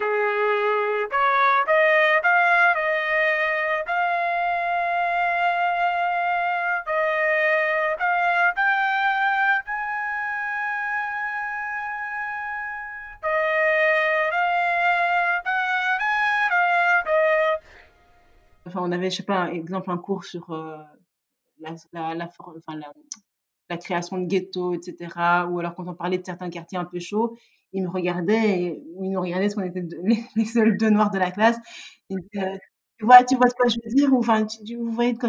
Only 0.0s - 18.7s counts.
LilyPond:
\new Staff \with { instrumentName = "trumpet" } { \time 4/4 \tempo 4 = 109 gis'2 cis''4 dis''4 | f''4 dis''2 f''4~ | f''1~ | f''8 dis''2 f''4 g''8~ |
g''4. gis''2~ gis''8~ | gis''1 | dis''2 f''2 | fis''4 gis''4 f''4 dis''4 | }